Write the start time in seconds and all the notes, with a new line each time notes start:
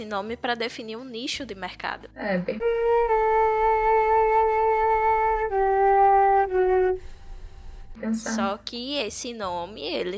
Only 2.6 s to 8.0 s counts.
2.60 A#4
3.08 A4
5.49 G4
6.46 F#4